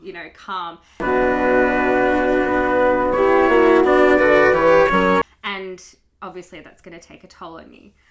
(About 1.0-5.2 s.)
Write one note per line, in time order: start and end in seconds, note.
1.00 2.42 B2
1.00 3.12 D4
1.00 3.14 F#4
1.00 3.11 B4
2.44 3.48 B3
3.11 3.84 E4
3.11 3.48 G4
3.11 3.82 C#5
3.48 3.83 A#3
3.48 4.17 F#4
3.83 4.18 B3
3.83 4.19 D4
3.83 4.54 D5
4.17 4.51 D3
4.17 4.53 F#4
4.17 4.88 B4
4.51 4.86 E3
4.51 4.89 G4
4.51 5.22 C#5
4.89 5.22 F#3
4.89 5.22 C#4
4.89 5.22 A#4